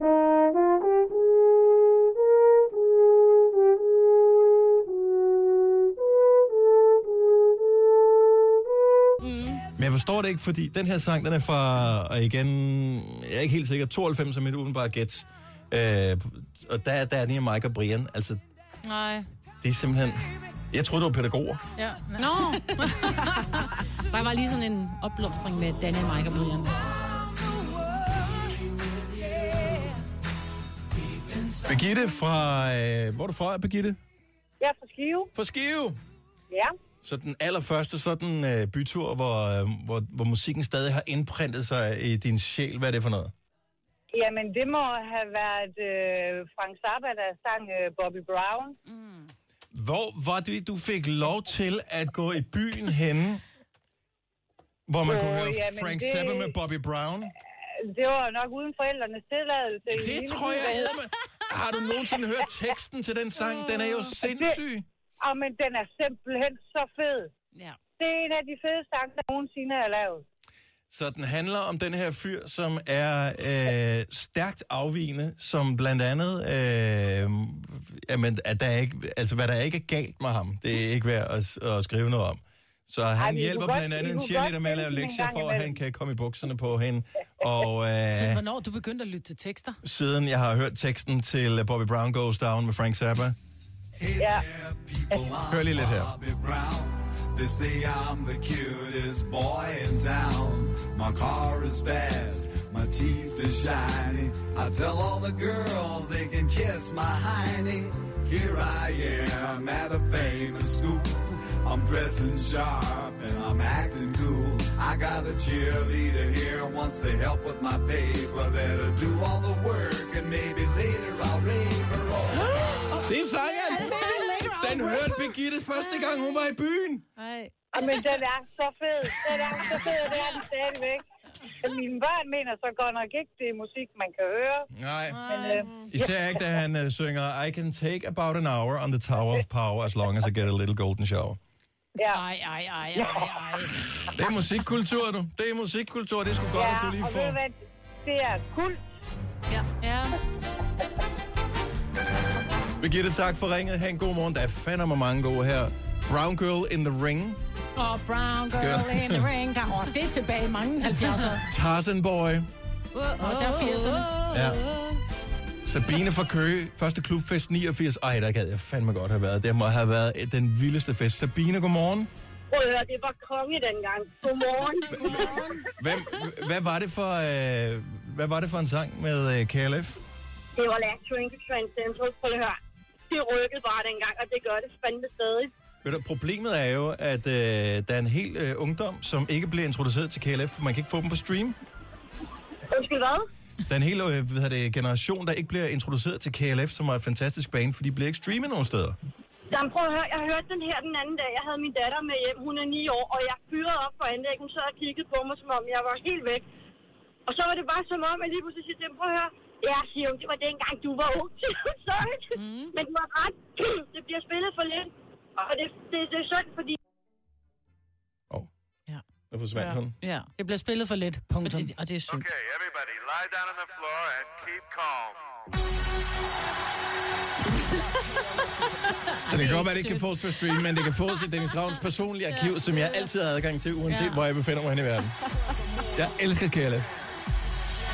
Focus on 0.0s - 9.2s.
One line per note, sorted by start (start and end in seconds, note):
0.00 0.53 D#4
0.53 0.80 F4
0.81 1.08 G4
1.10 2.15 G#4
2.15 2.69 A#4
2.72 3.52 G#4
3.52 3.76 G4
3.76 4.84 G#4
4.86 5.95 F#4
5.97 6.49 B4
6.49 7.03 A4
7.03 7.57 G#4
7.57 8.65 A4
8.65 9.19 B4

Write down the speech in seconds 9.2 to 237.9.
Men jeg forstår det ikke, fordi den her sang, den er fra, og igen, jeg er ikke helt sikker, 92 er mit udenbare gæt. Øh, og der er Danny, Mike og Brian. Altså, Nej. det er simpelthen... Jeg troede, det var pædagoger. Ja. Nå. Der var lige sådan en opblomstring med Mike og Brian. Birgitte fra... Øh, hvor er du fra, Birgitte? Jeg er fra Skive. Fra Skive? Ja. Så den allerførste sådan øh, bytur, hvor, øh, hvor, hvor musikken stadig har indprintet sig i din sjæl. Hvad er det for noget? Jamen, det må have været øh, Frank Zappa, der sang øh, Bobby Brown. Mm. Hvor var det, du fik lov til at gå i byen henne, hvor man Åh, kunne høre jamen, Frank det- Zappa med Bobby Brown? Det var nok uden forældrenes tilladelse. i Det lille tror jeg eddermame. Har du nogensinde hørt teksten til den sang? Den er jo sindssyg. Ja, men den er simpelthen så fed. Ja. Det er en af de fede sange, der nogensinde er lavet. Så den handler om den her fyr, som er øh, stærkt afvigende, som blandt andet, øh, jamen, at der er ikke, altså hvad der ikke er galt med ham, det er ikke værd at, at skrive noget om. Så han vi hjælper kunne blandt godt- andet en cheerleader godt med at lave lektier for, at han kan komme i bukserne på hende. Og øh, hvornår er du begyndt at lytte til tekster? siden jeg har hørt teksten til Bobby Brown Goes Down med Frank Zappa, Ja. hør lige lidt her. They say I'm the cutest boy in town. My car is fast, my teeth is shiny. I tell all the girls they can kiss my hiney. Here I am at a famous school. I'm dressing sharp and I'm acting cool. I got a cheerleader here who wants to help with my paper. Let her do all the work and maybe later I'll rave her. Oh, Det er sangen! Den hørte Birgitte første gang, hun var i byen. Nej. Men den er så fed. Den er så fed, og det er den stadigvæk. Mine børn mener så godt nok ikke, det er musik, man kan høre. Nej. Men, øh, Især ikke, da han uh, synger, I can take about an hour on the Tower of Power, as long as I get a little golden shower. Ja. Ej, ej, ej, ej, ej. Det er musikkultur, du. Det er musikkultur. Det er sgu godt, ja, at du lige og ved du får... hvad, det er kult. Ja. ja. Birgitte, tak for ringet. Ha' en god morgen. Der er fandme mange gode her. Brown Girl in the Ring. Og Brown Girl in the Ring. Der, oh, det er tilbage i mange 70'ere. Tarzan Boy. Og der er 80'erne. Ja. Sabine fra Køge. Første klubfest 89. Ej, der gad jeg fandme godt have været. Det må have været den vildeste fest. Sabine, godmorgen. Prøv at høre, det var konge dengang. Godmorgen. Godmorgen. Hvem, hvad, var det for, øh, hvad var det for en sang med øh, KLF? Det var Last Train to Transcendental. Prøv at høre. Det rykkede bare dengang, og det gør det fandme stadig. Ved du, problemet er jo, at øh, der er en hel øh, ungdom, som ikke bliver introduceret til KLF, for man kan ikke få dem på stream. Undskyld, hvad? Der er en hel øh, hvad hedder det, generation, der ikke bliver introduceret til KLF, som er et fantastisk bane, for de bliver ikke streamet nogen steder. Jamen, prøv at høre. Jeg hørte den her den anden dag. Jeg havde min datter med hjem. Hun er 9 år, og jeg fyrede op for anlæg. Hun sad og kiggede på mig, som om jeg var helt væk. Og så var det bare som om, at lige pludselig siger til dem, prøv at høre. Ja, siger hun, det var dengang, du var ung. Sorry. Mm. Men du har ret. det bliver spillet for lidt. Og det, det, det er synd, fordi... Der forsvandt ja. hun. Ja. Det bliver spillet for lidt. Punktum. Fordi, og det er synd. Okay, everybody, lie down on the floor and keep calm. Så det kan godt være, at det ikke kan fås på stream, men det kan fås i Dennis Ravns personlige arkiv, som jeg altid har adgang til, uanset Ja. hvor jeg befinder mig hen i verden. Jeg elsker KLF.